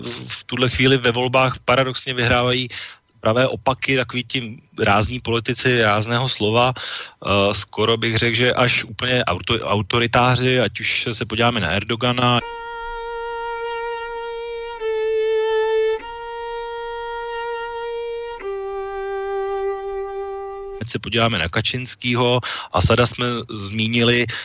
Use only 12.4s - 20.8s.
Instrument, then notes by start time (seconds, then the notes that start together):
violin
12.40 A#4
14.79 A4
16.00 A#4
18.41 G4